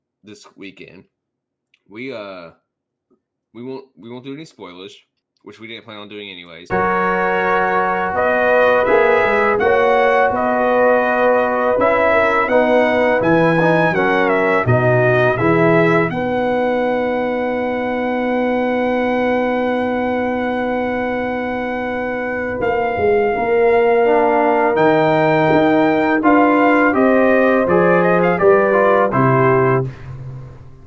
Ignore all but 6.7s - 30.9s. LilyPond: <<
  \new Staff \with { instrumentName = "trumpet" } { \time 4/4 \tempo 4 = 83 cis''2 dis''4 e''4 | fis''4 dis''2 e''4 | fis''4 gis''4 fis''8 e''8 dis''4 | e''4 fis''2.~ |
fis''1~ | fis''2 f''2~ | f''4 g''2 f''4 | dis''4 d''8 dis''16 f''16 d''4 c''4 | }
  \new Staff \with { instrumentName = "horn" } { \time 4/4 ais'2 b'2 | cis''4 b'2~ b'8 ais'8 | b'2 ais'4 fis'4 | gis'4 b'2.~ |
b'1~ | b'2. ais'4~ | ais'2. b'4 | c''2 b'4 g'4 | }
  \new Staff \with { instrumentName = "trombone" } { \time 4/4 fis'2. gis'4 | fis'2. e'4 | dis'4 e'8 dis'8 cis'4 dis'4 | e'4 dis'2.~ |
dis'1~ | dis'1 | d'4 dis'2 f'4 | g'4 gis'4 g'8 f'8 e'4 | }
  \new Staff \with { instrumentName = "tuba" } { \time 4/4 fis2 b4 ais8 gis8 | ais4 b2 cis'4 | b4 e4 fis4 b,4 | e4 b2.~ |
b1~ | b2 ais8 gis8 ais4~ | ais4 dis4 dis'4 d'4 | c'4 f4 g4 c4 | }
>>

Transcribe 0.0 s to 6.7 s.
this weekend, we uh we won't we won't do any spoilers, which we didn't plan on doing anyways.